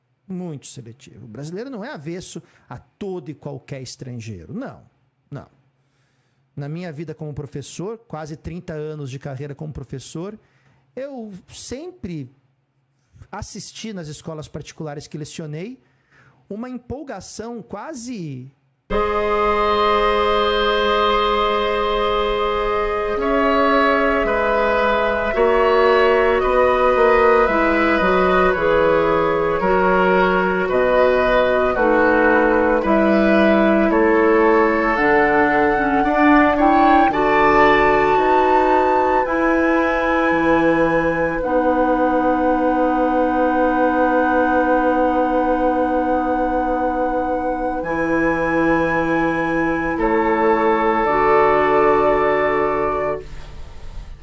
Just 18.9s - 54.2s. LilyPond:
<<
  \new Staff \with { instrumentName = "flute" } { \time 4/4 \tempo 4 = 56 dis''1 | e''2. dis''4 | e''8 dis''8 cis''2 dis''4 | b'4 e''4 cis''4 fis''4~ |
fis''8 g''8 a''2 gis''4~ | gis''4 fis''2.~ | fis''2. gis''4~ | gis''4 cis''4 d''2 | }
  \new Staff \with { instrumentName = "oboe" } { \time 4/4 c''1 | cis''4 b'4 cis''4 b'4~ | b'2 ais'4 b'4 | fis'4 b'4 a'2 |
d''8 cis''8 d''4 b'2~ | b'1~ | b'1~ | b'4 a'2. | }
  \new Staff \with { instrumentName = "clarinet" } { \time 4/4 gis'1~ | gis'2 fis'2 | e'8 fis'8 gis'4 fis'2 | dis'4 e'2 d'8. cis'16 |
d'8 e'8 fis'2 e'4~ | e'4 dis'2.~ | dis'2. e'4~ | e'2 fis'2 | }
  \new Staff \with { instrumentName = "bassoon" } { \time 4/4 gis1 | cis'4 gis4 ais4 b8 ais8 | gis8 fis8 e4 fis4 b,4 | a4 g4 a4 d4 |
d'4 d4 dis'4 e'4 | e4 b2.~ | b2. e4~ | e4 a4 d2 | }
>>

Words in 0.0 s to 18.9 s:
Muito seletiva. O brasileiro não é avesso a todo e qualquer estrangeiro. Não, não na minha vida como professor, quase 30 anos de carreira como professor, eu sempre assisti nas escolas particulares que lecionei uma empolgação quase